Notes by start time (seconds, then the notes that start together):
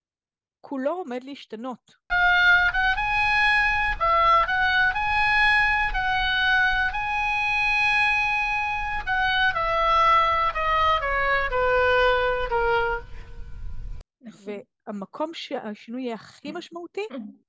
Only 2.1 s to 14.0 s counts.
2.10 F5
2.73 F#5
2.96 G#5
3.99 E5
4.47 F#5
4.94 G#5
5.93 F#5
6.92 G#5
9.06 F#5
9.54 E5
10.53 D#5
11.00 C#5
11.50 B4
12.50 A#4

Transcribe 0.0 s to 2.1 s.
כולו עומד להשתנות.